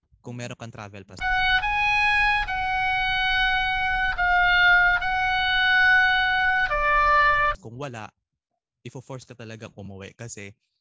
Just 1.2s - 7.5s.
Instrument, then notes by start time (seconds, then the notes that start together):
oboe
1.20 F#5
1.61 G#5
2.47 F#5
4.17 F5
5.00 F#5
6.69 D5